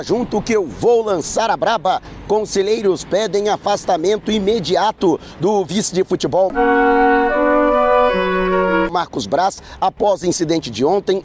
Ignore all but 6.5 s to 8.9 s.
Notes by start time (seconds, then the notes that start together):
6.50 A#3 C#4 F#4 F#5
7.29 B3 D4 D5
7.72 B3 B4
8.08 F#3 F#4 C#5
8.51 A#4
8.67 E4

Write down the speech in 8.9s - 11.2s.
Marcos Braz após incidente de ontem